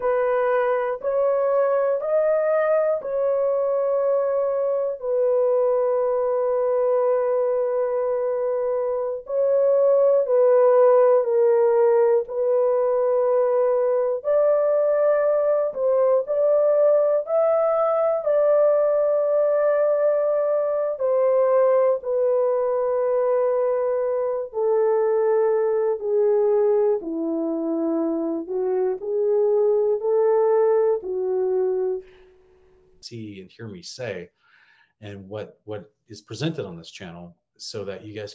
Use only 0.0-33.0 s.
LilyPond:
\new Staff \with { instrumentName = "horn" } { \time 4/4 \tempo 4 = 60 b'4 cis''4 dis''4 cis''4~ | cis''4 b'2.~ | b'4~ b'16 cis''4 b'4 ais'8.~ | ais'16 b'2 d''4. c''16~ |
c''16 d''4 e''4 d''4.~ d''16~ | d''4 c''4 b'2~ | b'8 a'4. gis'4 e'4~ | e'8 fis'8 gis'4 a'4 fis'4 | }